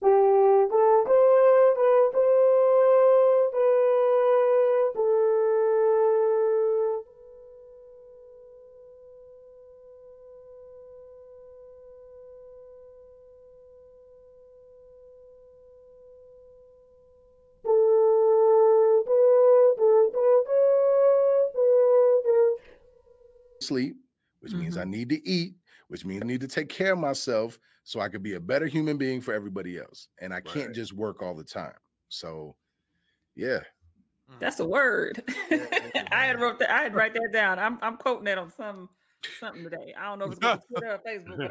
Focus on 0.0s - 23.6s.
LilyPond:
\new Staff \with { instrumentName = "horn" } { \time 4/4 \tempo 4 = 85 g'4 a'8 c''4 b'8 c''4~ | c''4 b'2 a'4~ | a'2 b'2~ | b'1~ |
b'1~ | b'1~ | b'4 a'2 b'4 | a'8 b'8 cis''4. b'4 ais'8 | }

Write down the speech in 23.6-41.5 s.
sleep, which means I mm-hmm. need to eat, which means I need to take care of myself so I could be a better human being for everybody else. And I can't just work all the time. So yeah. Mm-hmm. That's a word. I had wrote that. I had write that down. I'm I'm quoting that on some something today. I don't know if it's going to Twitter or Facebook, but